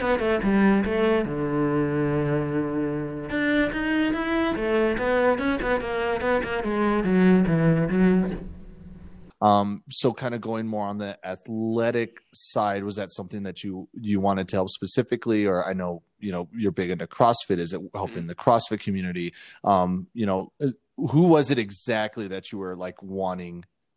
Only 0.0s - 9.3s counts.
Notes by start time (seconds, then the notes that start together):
0.00 B3
0.19 A3
0.43 G3
0.85 A3
1.25 D3
3.29 D4
3.72 D#4
4.13 E4
4.55 A3
4.97 B3
5.38 C#4
5.61 B3
5.80 A#3
6.21 B3
6.43 A#3
6.63 G#3
7.03 F#3
7.47 E3
7.89 F#3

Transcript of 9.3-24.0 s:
Um, so kind of going more on the athletic side, was that something that you you wanted to help specifically, or I know you know you're big into CrossFit. Is it helping mm-hmm. the CrossFit community? Um, you know, uh, who was it exactly that you were like wanting